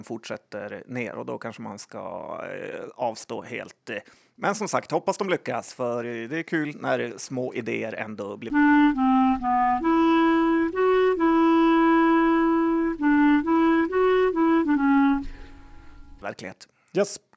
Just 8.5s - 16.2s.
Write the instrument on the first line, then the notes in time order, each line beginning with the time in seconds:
clarinet
8.50 D4
8.93 C4
9.39 B3
9.80 E4
10.72 F#4
11.16 E4
12.98 D4
13.43 E4
13.88 F#4
14.32 E4
14.64 D4
14.75 C#4